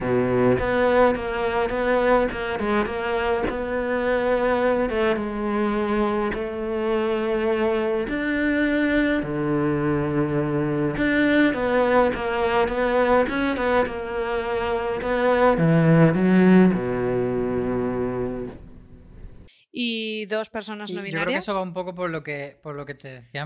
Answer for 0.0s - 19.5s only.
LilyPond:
\new Staff \with { instrumentName = "cello" } { \time 4/4 \tempo 4 = 104 b,4 b4 ais4 b4 | ais8 gis8 ais4 b2~ | b8 a8 gis2 a4~ | a2 d'2 |
d2. d'4 | b4 ais4 b4 cis'8 b8 | ais2 b4 e4 | fis4 b,2. | }